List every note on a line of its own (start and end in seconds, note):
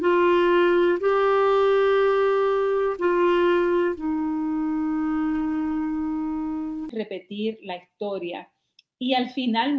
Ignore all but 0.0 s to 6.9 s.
0.00 0.98 F4
1.00 2.96 G4
2.98 3.95 F4
3.95 6.89 D#4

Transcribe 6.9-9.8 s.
repetir la historia y al final